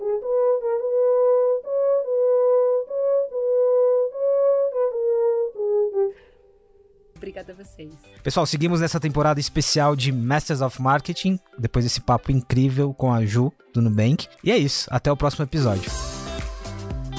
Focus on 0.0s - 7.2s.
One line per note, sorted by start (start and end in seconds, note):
0.00 0.21 G#4
0.21 0.61 B4
0.61 0.80 A#4
0.80 1.62 B4
1.63 2.04 C#5
2.04 2.86 B4
2.87 3.28 C#5
3.30 4.11 B4
4.11 4.71 C#5
4.71 4.91 B4
4.91 5.53 A#4
5.55 5.92 G#4
5.92 6.12 G4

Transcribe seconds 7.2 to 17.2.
Obrigada a vocês. Pessoal, seguimos nessa temporada especial de Masters of Marketing. Depois desse papo incrível com a Ju do Nubank. E é isso. Até o próximo episódio.